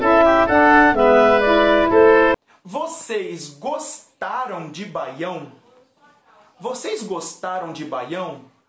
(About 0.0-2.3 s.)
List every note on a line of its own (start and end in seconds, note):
0.00 0.48 C#4
0.00 0.47 E4
0.00 0.24 A4
0.00 0.48 E5
0.24 0.46 G4
0.46 0.92 D4
0.46 0.94 D4
0.46 0.93 A4
0.46 0.95 F#5
0.92 1.87 G#3
0.92 1.41 B3
0.92 1.40 E5
0.98 1.90 B4
1.40 2.34 E4
1.40 1.87 D5
1.89 2.34 A3
1.89 2.34 A4
1.89 2.34 C5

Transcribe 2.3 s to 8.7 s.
vocês gostaram de Baião? Vocês gostaram de Baião?